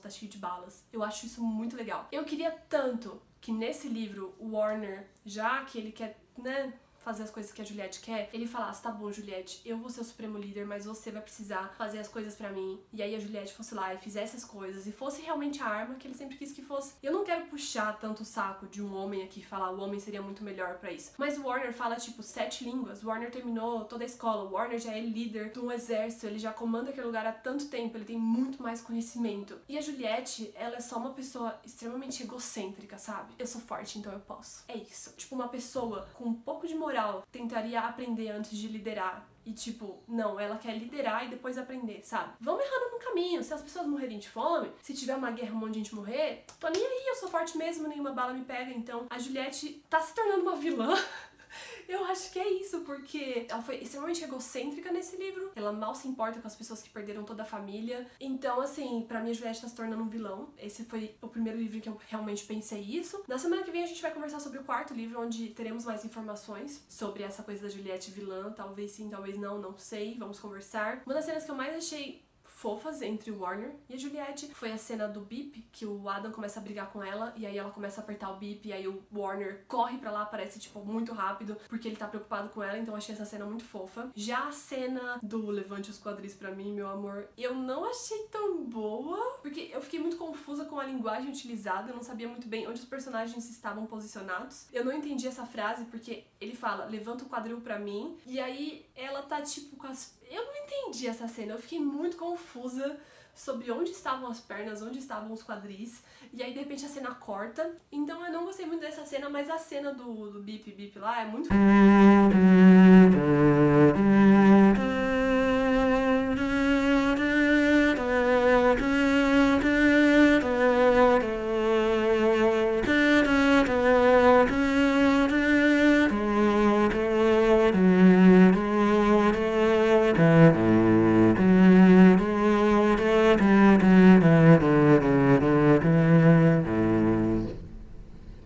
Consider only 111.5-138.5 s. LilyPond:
\new Staff \with { instrumentName = "cello" } { \time 4/4 \tempo 4 = 74 g4 fis4 d4 g4 | c'2 cis'4 d'4 | b4 cis'4 d'4 b4 | a2 d'8 cis'8 b4 |
cis'4 d'4 gis4 a4 | fis4 gis4 a4 e8 a,8~ | a,8 fis4 gis4 a8 g8 fis8 | e8 d8 cis8 d8 e4 a,4 | }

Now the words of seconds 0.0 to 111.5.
tá cheio de balas. Eu acho isso muito legal. Eu queria tanto que nesse livro o Warner, já que ele quer, né, fazer as coisas que a Juliette quer, ele falasse: tá bom, Juliette, eu vou ser o supremo líder, mas você vai precisar fazer as coisas para mim. E aí a Juliette fosse lá e fizesse as coisas e fosse realmente a arma que ele sempre quis que fosse. Eu não quero puxar tanto o saco de um homem aqui falar o homem seria muito melhor para isso. Mas o Warner fala, tipo, sete línguas. O Warner terminou toda a escola. O Warner já é líder de um exército, ele já comanda aquele lugar há tanto tempo, ele tem muito mais conhecimento. E a Juliette, ela é só uma pessoa extremamente egocêntrica, sabe? Eu sou forte, então eu posso. É isso. Tipo, uma pessoa com um pouco de moral moral, tentaria aprender antes de liderar. E tipo, não, ela quer liderar e depois aprender, sabe? Vamos errando no caminho. Se as pessoas morrerem de fome, se tiver uma guerra, um monte de gente morrer, tô nem aí, eu sou forte mesmo, nenhuma bala me pega. Então a Juliette tá se tornando uma vilã. Eu acho que é isso, porque ela foi extremamente egocêntrica nesse livro. Ela mal se importa com as pessoas que perderam toda a família. Então, assim, para mim a Juliette tá se tornando um vilão. Esse foi o primeiro livro que eu realmente pensei isso. Na semana que vem a gente vai conversar sobre o quarto livro, onde teremos mais informações sobre essa coisa da Juliette vilã. Talvez sim, talvez não, não sei. Vamos conversar. Uma das cenas que eu mais achei fofas entre o Warner e a Juliette. Foi a cena do bip, que o Adam começa a brigar com ela, e aí ela começa a apertar o bip, e aí o Warner corre pra lá, parece, tipo, muito rápido, porque ele tá preocupado com ela, então achei essa cena muito fofa. Já a cena do Levante os Quadris pra mim, meu amor, eu não achei tão boa, porque eu fiquei muito confusa com a linguagem utilizada, eu não sabia muito bem onde os personagens estavam posicionados. Eu não entendi essa frase, porque ele fala, levanta o quadril pra mim, e aí ela tá, tipo, com as eu não entendi essa cena, eu fiquei muito confusa sobre onde estavam as pernas, onde estavam os quadris, e aí de repente a cena corta. Então eu não gostei muito dessa cena, mas a cena do, do Bip Bip lá é muito